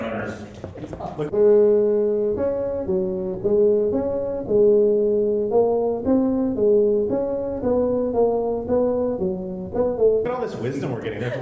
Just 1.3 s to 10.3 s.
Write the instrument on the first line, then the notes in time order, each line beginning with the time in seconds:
tuba
1.31 G#3
2.36 C#4
2.86 F#3
3.43 G#3
3.92 C#4
4.47 G#3
5.50 A#3
6.05 C4
6.55 G#3
7.09 C#4
7.62 B3
8.13 A#3
8.68 B3
9.19 F#3
9.74 B3
9.97 A3